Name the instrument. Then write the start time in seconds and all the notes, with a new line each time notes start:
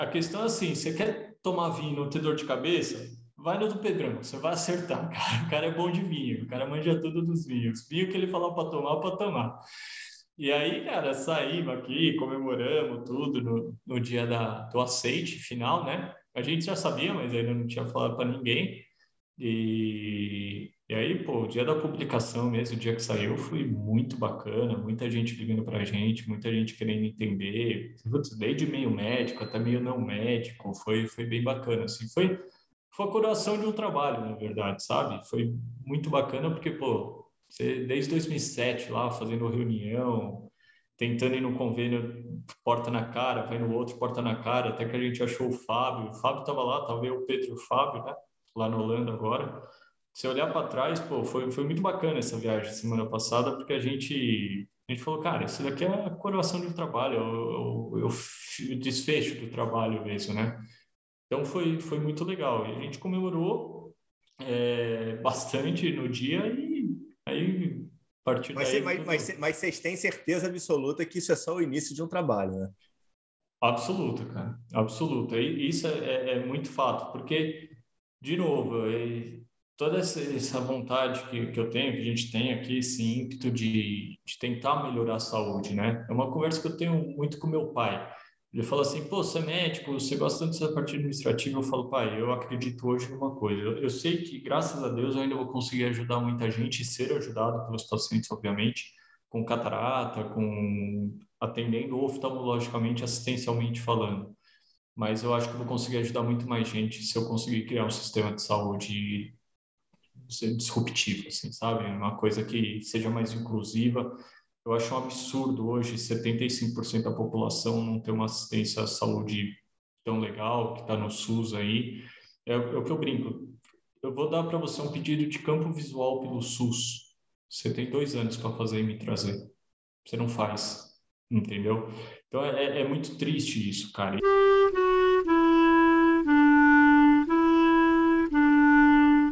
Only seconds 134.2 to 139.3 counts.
clarinet
134.20 G4
134.71 F#4
135.24 E4
136.24 D4
137.26 E4
138.30 D4